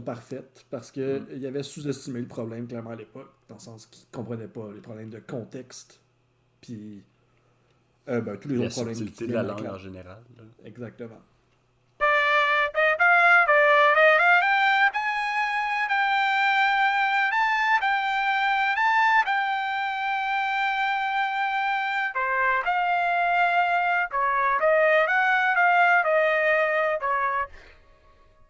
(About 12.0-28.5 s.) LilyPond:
\new Staff \with { instrumentName = "trumpet" } { \time 4/4 \tempo 4 = 124 d''4. dis''8 f''4 d''4 | dis''8 f''8 g''4 gis''2 | g''2. a''4 | g''2 a''4 g''4~ |
g''1~ | g''4 c''4 f''2~ | f''4 cis''4 dis''4 fis''4 | f''4 dis''2 cis''4 | }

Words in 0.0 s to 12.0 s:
parfaite, parce que il y avait sous-estimé le problème clairement à l'époque, dans le sens qu'ils ne comprenaient pas les problèmes de contexte, puis euh, ben, tous les La autres problèmes. qui de la langue la- en général. là. Exactement.